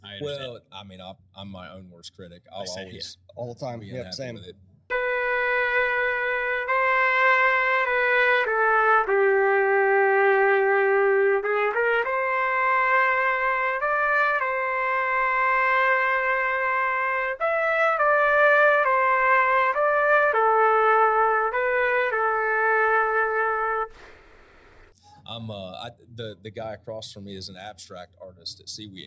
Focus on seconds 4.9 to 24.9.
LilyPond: \new Staff \with { instrumentName = "trumpet" } { \time 4/4 \tempo 4 = 101 b'2. c''4~ | c''4 b'4 a'4 g'4~ | g'2. gis'8 ais'8 | c''2. d''4 |
c''1~ | c''4 e''4 d''4. c''8~ | c''4 d''4 a'2 | b'4 a'2. | }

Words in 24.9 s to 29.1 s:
I'm uh, I, the the guy across from me is an abstract artist at SEWE,